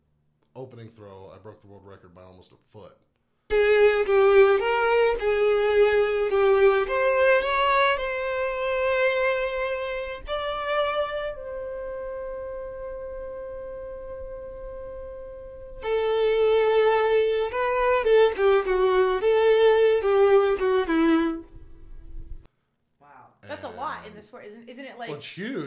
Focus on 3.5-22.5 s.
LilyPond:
\new Staff \with { instrumentName = "violin" } { \time 4/4 \tempo 4 = 107 gis'4 g'4 ais'4 gis'4~ | gis'4 g'4 c''4 cis''4 | c''1 | d''2 c''2~ |
c''1~ | c''2 a'2~ | a'4 b'4 a'8 g'8 fis'4 | a'4. g'4 fis'8 e'4 | }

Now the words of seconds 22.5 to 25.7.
Wow. That's a lot in the sport, isn't? Isn't it like Well, it's huge.